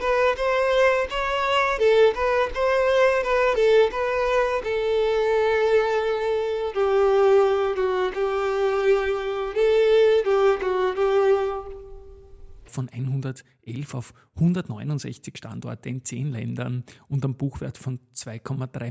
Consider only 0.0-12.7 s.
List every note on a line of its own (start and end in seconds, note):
0.00 0.35 B4
0.36 1.07 C5
1.10 1.78 C#5
1.78 2.14 A4
2.14 2.50 B4
2.54 3.23 C5
3.23 3.55 B4
3.55 3.90 A4
3.91 4.62 B4
4.63 6.73 A4
6.73 7.76 G4
7.76 8.11 F#4
8.14 9.55 G4
9.55 10.24 A4
10.24 10.59 G4
10.61 10.95 F#4
10.95 11.66 G4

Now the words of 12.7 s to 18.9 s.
von 111 auf 169 Standorte in 10 Ländern und am Buchwert von 2,3